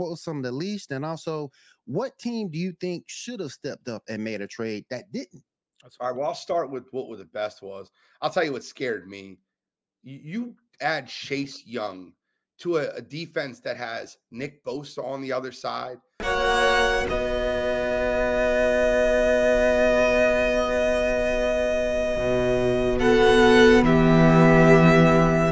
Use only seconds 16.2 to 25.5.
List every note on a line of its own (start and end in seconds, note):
16.20 17.06 A#3
16.20 22.96 F#4
16.20 17.07 C#5
16.20 17.06 F#5
17.07 22.16 B3
17.07 22.99 B4
17.07 22.99 D#5
22.16 23.82 B2
22.97 25.50 B3
22.97 23.83 A4
22.97 23.83 F#5
23.82 25.51 E3
23.82 25.51 G4
23.82 25.51 E5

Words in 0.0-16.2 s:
What was some of the least? And also, what team do you think should have stepped up and made a trade that didn't? All right. Well, I'll start with what were the best was. I'll tell you what scared me. You add Chase Young to a, a defense that has Nick Bosa on the other side,